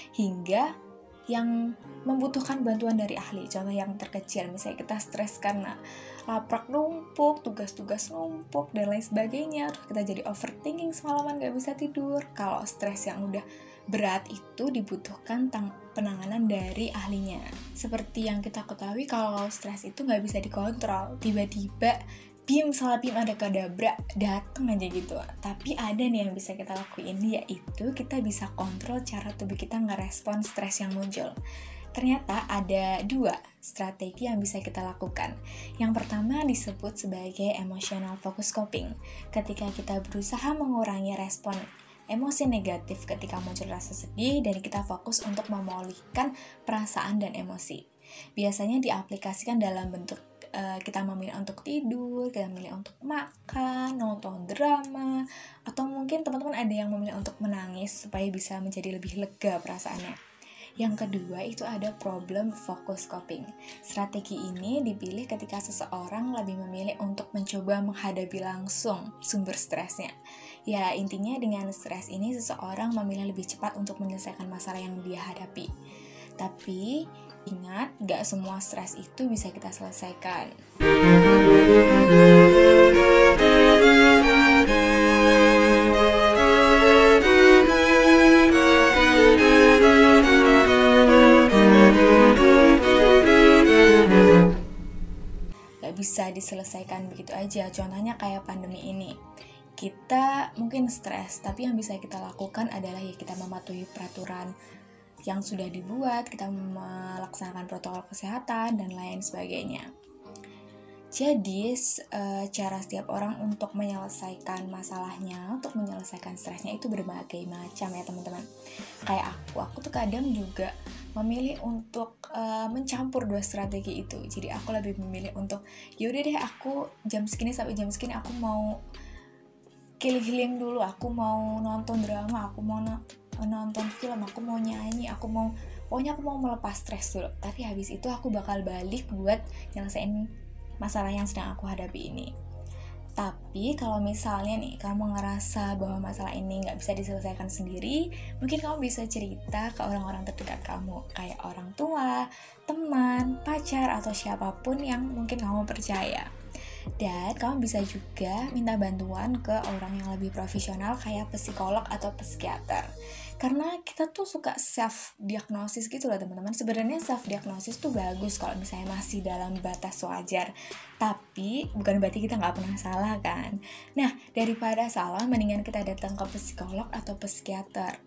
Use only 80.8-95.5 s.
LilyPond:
<<
  \new Staff \with { instrumentName = "violin" } { \time 4/4 \tempo 4 = 140 ais'2 c''2~ | c''4 cis''4 dis''4 f''4 | g''4 gis''2. | dis''4 e''2 fis''4 |
gis''2 fis''2 | gis''4 e''4 fis''8 e''8 dis''4 | cis''4 dis''8 cis''8 b'4 cis''4 | dis''4 e''4 fis''4 b'4 | }
  \new Staff \with { instrumentName = "violin" } { \time 4/4 g'8 f'8 dis'2 gis'4 | c''4 ais'4 gis'2 | ais'4 c''2.~ | c''4 cis''2 b'4~ |
b'2 cis''4 b'8 a'8 | gis'2 fis'2 | e'4 dis'2 cis'4 | fis'8 gis'16 fis'16 gis'4 a'4 gis'4 | }
  \new Staff \with { instrumentName = "viola" } { \time 4/4 dis'4 ais8 g8 gis8 c'8 f'4~ | f'2 dis'4 cis'4~ | cis'4 dis'2. | gis'2 a'4 fis'4 |
e'2. dis'4~ | dis'4 cis'2 b4~ | b4 ais4 gis8 b8 fis'8 e'8 | dis'8 fis'8 e'2 d'4 | }
  \new Staff \with { instrumentName = "cello" } { \time 4/4 dis8 f8 g8 dis8 gis8 g8 f4 | a4 ais4 c'4 cis'4 | ais4 gis2.~ | gis4 cis'2 dis'4 |
e'2 ais4 b4 | c'4 cis'4 ais4 b4~ | b4 g4 gis4 ais4 | b4 cis'4 a8 gis8 fis8 f8 | }
>>